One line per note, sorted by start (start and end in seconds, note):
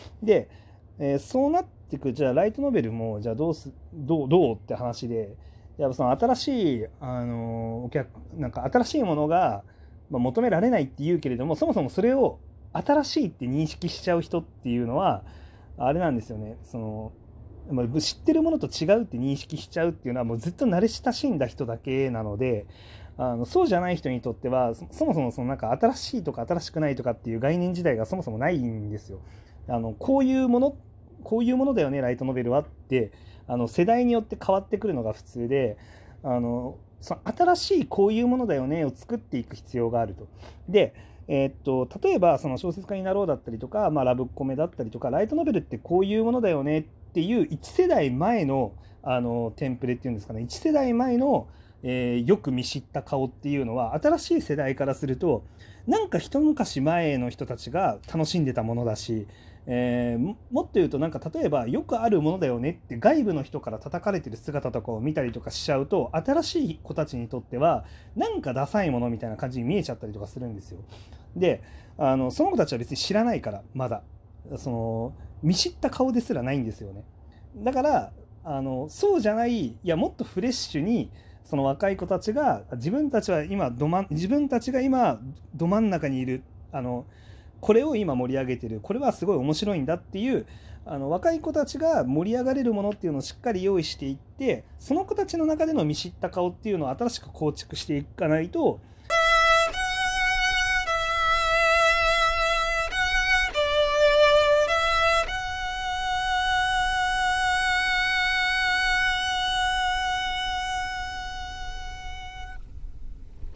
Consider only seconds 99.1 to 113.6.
99.10 99.68 E5
99.73 100.86 F#5
100.86 102.89 E5
102.91 103.49 F#5
103.54 104.67 D5
104.67 105.26 E5
105.27 112.56 F#5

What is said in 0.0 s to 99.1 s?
で、えー、そうなってくじゃあライトノベルもじゃあどうすどうどうって話でやっぱその新しいあのお客なんか新しいものが、まあ、求められないって言うけれどもそもそもそれを新しいって認識しちゃう人っていうのはあれなんですよねそのま知ってるものと違うって認識しちゃうっていうのはもうずっと慣れ親しんだ人だけなのであのそうじゃない人にとってはそもそもそのなんか新しいとか新しくないとかっていう概念自体がそもそもないんですよ。あのこういうものこういうものだよねライトノベルはってあの世代によって変わってくるのが普通であのその新しいこういうものだよねを作っていく必要があると。で、えー、っと例えばその小説家になろうだったりとか、まあ、ラブコメだったりとかライトノベルってこういうものだよねっ ていう1世代前のあのテンプレっていうんですかね1世代前の えー、よく見知った顔っていうのは新しい世代からするとなんか一昔前の人たちが楽しんでたものだし、えー、もっと言うとなんか例えばよくあるものだよねって外部の人から叩かれてる姿とかを見たりとかしちゃうと新しい子たちにとってはなんかダサいものみたいな感じに見えちゃったりとかするんですよ。であのその子たちは別に知らないからまだその見知った顔ですらないんですよね。だからあのそうじゃないいやもっとフレッシュにその若い子たちが自分たちは今ど、ま、自分たちが今ど真ん中にいるあのこれを今盛り上げてるこれはすごい面白いんだっていうあの若い子たちが盛り上がれるものっていうのをしっかり用意していってその子たちの中での見知った顔っていうのを新しく構築していかないと